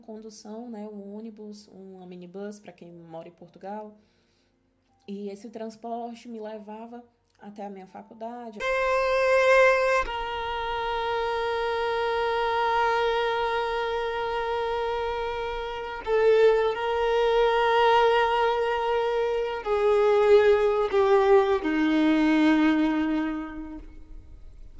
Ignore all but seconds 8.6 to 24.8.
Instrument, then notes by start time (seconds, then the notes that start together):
violin
8.60 C5
10.05 A#4
16.05 A4
16.74 A#4
19.63 G#4
20.91 G4
21.61 D#4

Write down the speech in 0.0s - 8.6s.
condução, né, um ônibus, uma minibus para quem mora em Portugal, e esse transporte me levava até a minha faculdade.